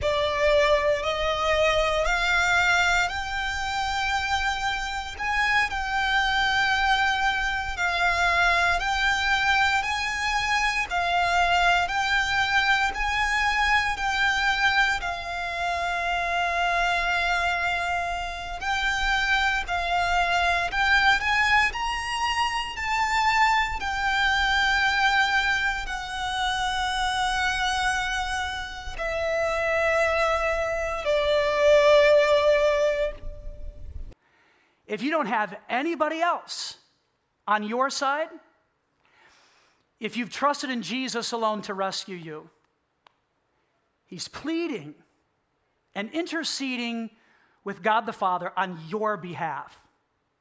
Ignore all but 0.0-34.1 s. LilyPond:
\new Staff \with { instrumentName = "violin" } { \time 4/4 \tempo 4 = 58 d''4 dis''4 f''4 g''4~ | g''4 gis''8 g''2 f''8~ | f''8 g''4 gis''4 f''4 g''8~ | g''8 gis''4 g''4 f''4.~ |
f''2 g''4 f''4 | g''8 gis''8 ais''4 a''4 g''4~ | g''4 fis''2. | e''2 d''2 | }